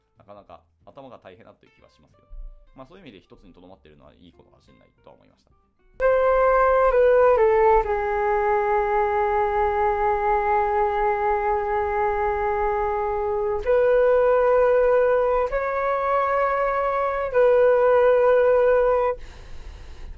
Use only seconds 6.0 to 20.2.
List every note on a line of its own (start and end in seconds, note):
6.00 6.91 C5
6.91 7.37 B4
7.37 7.83 A4
7.84 13.61 G#4
13.64 15.49 B4
15.50 17.32 C#5
17.32 19.16 B4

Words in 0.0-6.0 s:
なかなか頭が大変だという気はしますけど、まあそういう意味で一つにとどまっているのはいいことかもしれないとは思いました。